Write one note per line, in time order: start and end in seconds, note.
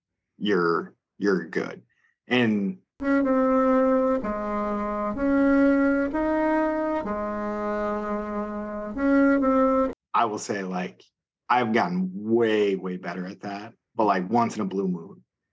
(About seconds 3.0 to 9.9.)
3.00 3.23 C#4
3.23 4.19 C4
4.23 5.14 G#3
5.14 6.10 C#4
6.12 7.04 D#4
7.04 8.94 G#3
8.94 9.40 C#4
9.40 9.87 C4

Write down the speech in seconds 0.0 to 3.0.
you're you're good. And